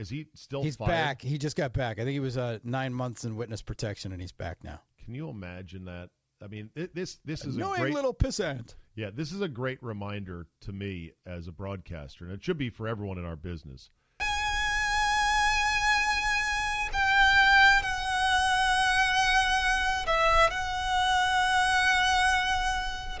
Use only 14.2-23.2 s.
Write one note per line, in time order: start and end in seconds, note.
14.20 16.89 G#5
16.92 17.82 G5
17.82 20.06 F#5
20.06 20.50 E5
20.50 23.19 F#5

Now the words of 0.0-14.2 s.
Is he still He's fired? back. He just got back. I think he was uh, nine months in witness protection, and he's back now. Can you imagine that? I mean, thi- this this is a Annoying great little pissant. Yeah, this is a great reminder to me as a broadcaster, and it should be for everyone in our business.